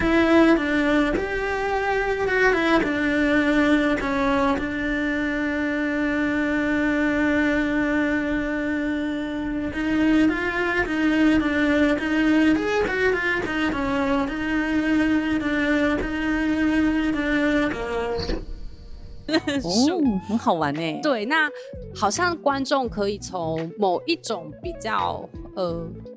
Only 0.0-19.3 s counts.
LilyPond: \new Staff \with { instrumentName = "cello" } { \time 4/4 \tempo 4 = 105 e'4 d'4 g'2 | fis'8 e'8 d'2 cis'4 | d'1~ | d'1~ |
d'4 dis'4 f'4 dis'4 | d'4 dis'4 gis'8 fis'8 f'8 dis'8 | cis'4 dis'2 d'4 | dis'2 d'4 ais4 | }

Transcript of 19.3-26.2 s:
树很好玩哎。对，那好像观众可以从某一种比较呃。